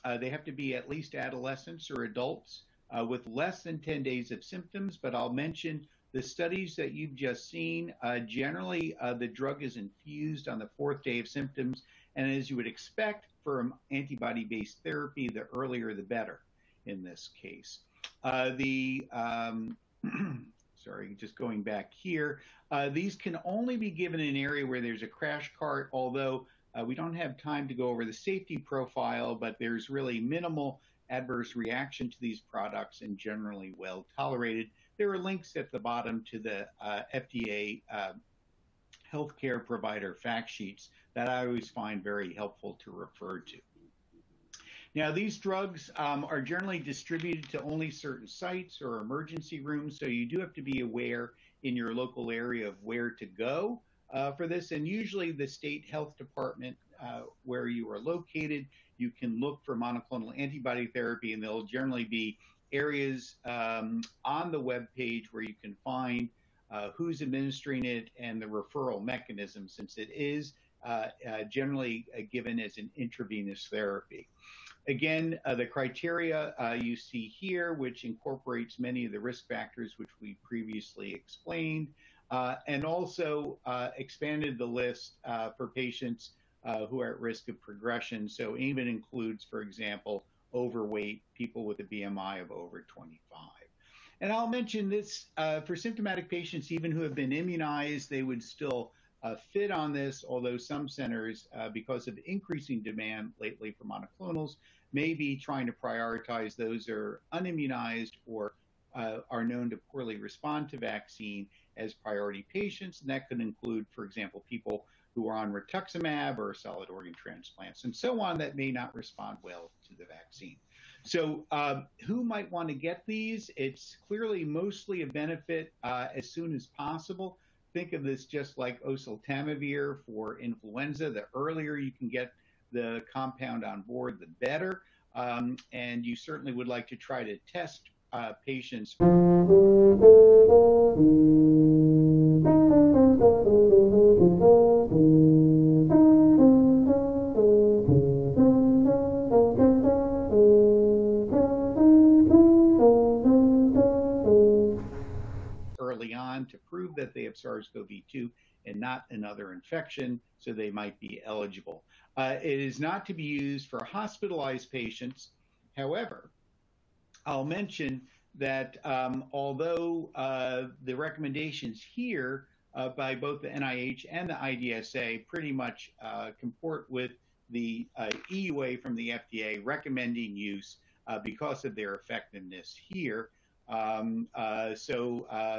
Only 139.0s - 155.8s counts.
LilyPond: \new Staff \with { instrumentName = "tuba" } { \time 4/4 \tempo 4 = 122 f4 g4 a4 ais4 | dis2. dis'8 d'8 | c'8 ais8 gis8 g8 gis8 f8 ais4 | dis2 dis'4 c'4 |
cis'4 gis4 cis4 c'4 | cis'4 ais8 c'8 cis'4 gis4~ | gis4 cis'4 dis'4 e'4 | ais4 c'4 cis'4 gis4 | }